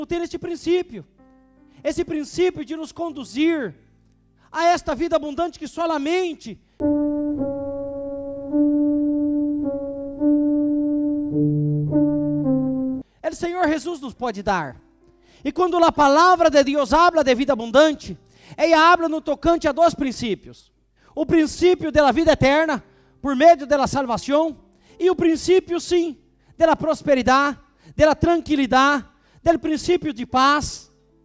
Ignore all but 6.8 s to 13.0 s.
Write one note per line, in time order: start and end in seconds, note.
6.80 7.37 D4
7.38 8.50 C#4
8.50 9.62 D4
9.62 10.19 C#4
10.19 11.30 D4
11.30 11.87 D3
11.91 12.43 D4
12.43 13.00 C4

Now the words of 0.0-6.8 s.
tem este princípio, esse princípio de nos conduzir a esta vida abundante que solamente